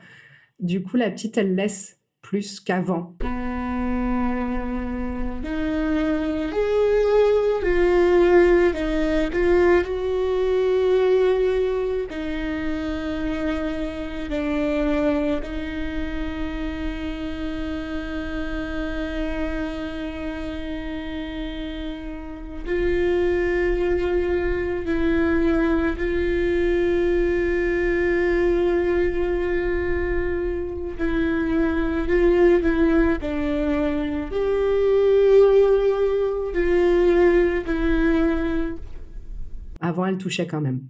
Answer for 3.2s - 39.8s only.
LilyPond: \new Staff \with { instrumentName = "viola" } { \time 4/4 \tempo 4 = 54 b2 dis'4 gis'4 | f'4 dis'8 f'8 fis'2 | dis'2 d'4 dis'4~ | dis'1~ |
dis'4. f'2 e'8~ | e'8 f'2.~ f'8~ | f'4 e'4 f'8 e'8 d'4 | g'2 f'4 e'4 | }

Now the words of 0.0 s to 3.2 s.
du coup, la petite, elle laisse plus qu'avant.